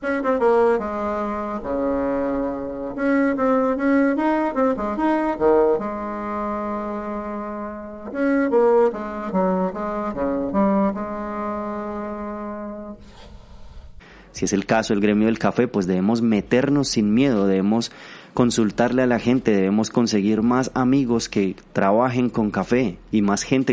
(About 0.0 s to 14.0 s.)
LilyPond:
\new Staff \with { instrumentName = "bassoon" } { \time 4/4 \tempo 4 = 148 cis'8 c'8 ais4 gis2 | cis2.~ cis16 cis'8.~ | cis'16 c'4 cis'4 dis'4 c'8 gis16~ | gis16 dis'4 dis4 gis4.~ gis16~ |
gis1 | cis'4 ais4 gis4 fis4 | gis4 cis4 g4 gis4~ | gis1 | }